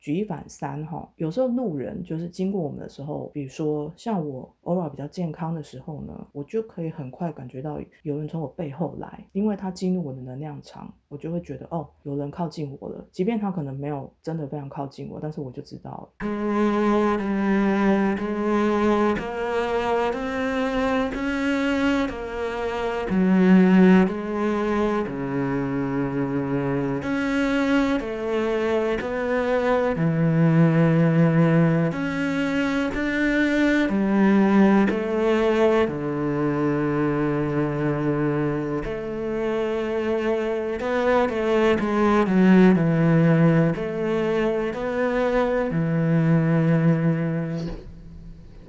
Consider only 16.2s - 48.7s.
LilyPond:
\new Staff \with { instrumentName = "cello" } { \time 4/4 \tempo 4 = 61 gis4 g4 gis4 ais4 | c'4 cis'4 ais4 fis4 | gis4 cis2 cis'4 | a4 b4 e2 |
cis'4 d'4 g4 a4 | d2. a4~ | a4 b8 a8 gis8 fis8 e4 | a4 b4 e2 | }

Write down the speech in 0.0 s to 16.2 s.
举一反三，哈，有时候路人就是经过我们的时候，比如说像我偶尔比较健康的时候呢，我就可以很快感觉到有人从我背后来，因为他进入我的能量场，我就会觉得哦，有人靠近我了。即便他可能没有真的非常靠近我，但是我就知道。